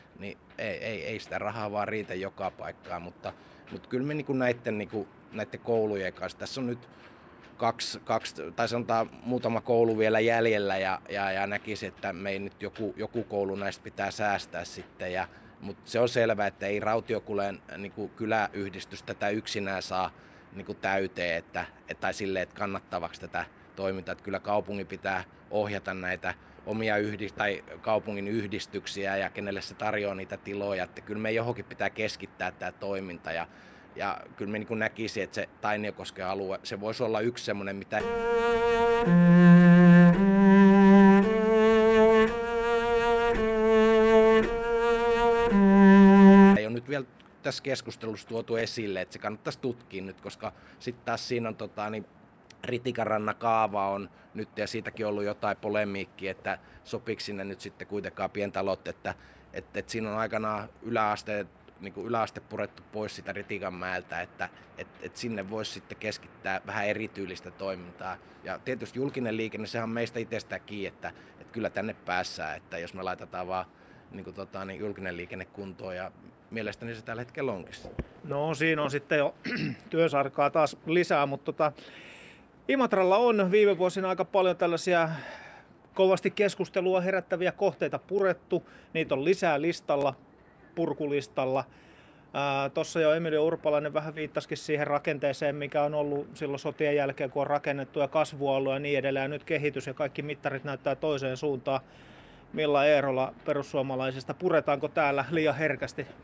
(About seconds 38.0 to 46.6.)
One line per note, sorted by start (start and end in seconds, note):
38.00 39.05 A#3
39.05 40.12 F3
40.15 41.22 G3
41.23 42.28 A3
42.28 43.35 A#3
43.36 44.43 A3
44.44 45.50 A#3
45.50 46.56 G3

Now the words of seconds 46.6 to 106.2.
ei ole nyt vielä tässä keskustelussa tuotu esille, että se kannattaisi tutkia nyt, koska sitten taas siinä on tota, niin Ritikaranna kaava on nyt, ja siitäkin ollut jotain polemiikkiä, että sopiksi sinne nyt sitten kuitenkaan pientalot, että, että, että siinä on aikanaan yläaste, niin kuin yläaste purettu pois sitä Ritikanmäeltä, että että että sinne voisi sitten keskittää vähän erityylistä toimintaa. Ja tietysti julkinen liikenne, sehän on meistä itsestään kiinni, että, että kyllä tänne päässään, että jos me laitetaan vaan niin kuin tota, niin julkinen liikenne kuntoon ja mielestäni se tällä hetkellä onkin. No siinä on sitten jo työsarkaa taas lisää, mutta tota, Imatralla on viime vuosina aika paljon tällaisia kovasti keskustelua herättäviä kohteita purettu. Niitä on lisää listalla, purkulistalla. Tuossa jo Emilio Urpalainen vähän viittasikin siihen rakenteeseen, mikä on ollut silloin sotien jälkeen, kun on rakennettu ja kasvualue ja niin edelleen. Ja nyt kehitys ja kaikki mittarit näyttää toiseen suuntaan. Milla Eerola perussuomalaisista, puretaanko täällä liian herkästi